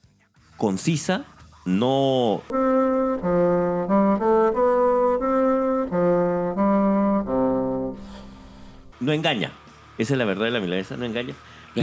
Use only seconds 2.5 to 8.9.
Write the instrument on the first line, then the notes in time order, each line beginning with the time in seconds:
bassoon
2.50 C4
3.22 F3
3.87 G3
4.18 A3
4.53 B3
5.19 C4
5.90 F3
6.55 G3
7.25 C3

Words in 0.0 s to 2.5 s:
concisa, no,